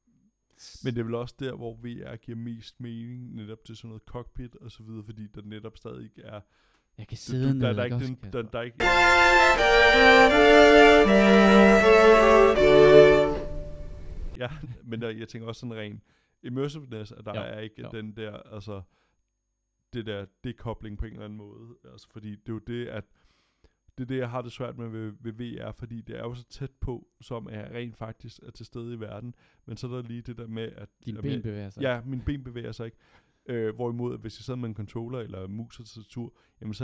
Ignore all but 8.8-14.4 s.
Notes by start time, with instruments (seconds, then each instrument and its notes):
8.80 cello F4, viola C5, violin F5 A5
9.38 violin E5
9.56 cello A#3, viola A#4, violin D5 G5
9.93 cello C4
10.29 cello D4, viola A4, violin F5
11.04 cello G3, viola A#4, violin E5
11.79 cello A3, viola A4, violin C#5
12.20 viola G4
12.55 cello D3, viola F#4, violin A4 D5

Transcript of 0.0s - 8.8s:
Men det er vel også der, hvor VR giver mest mening, netop til sådan noget cockpit og så videre, fordi der netop stadig er... jeg kan Du, sidde du, ned, der, der, er ikke den, der, der er ikke,